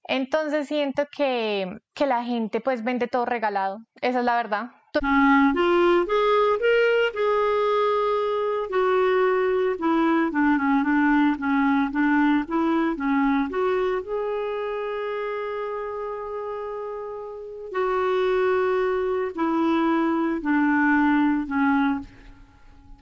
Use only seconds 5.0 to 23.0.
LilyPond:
\new Staff \with { instrumentName = "clarinet" } { \time 4/4 \tempo 4 = 113 cis'4 f'4 gis'4 ais'4 | gis'2. fis'4~ | fis'4 e'4 d'8 cis'8 d'4 | cis'4 d'4 e'4 cis'4 |
fis'4 gis'2.~ | gis'1 | fis'2. e'4~ | e'4 d'2 cis'4 | }